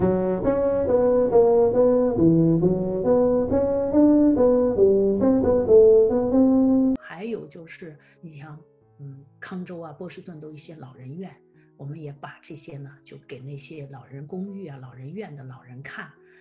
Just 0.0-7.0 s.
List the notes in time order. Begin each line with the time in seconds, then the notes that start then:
0.00 F#3
0.44 C#4
0.87 B3
1.31 A#3
1.73 B3
2.17 E3
2.61 F#3
3.04 B3
3.50 C#4
3.92 D4
4.36 B3
4.76 G3
5.20 C4
5.43 B3
5.67 A3
6.09 B3
6.31 C4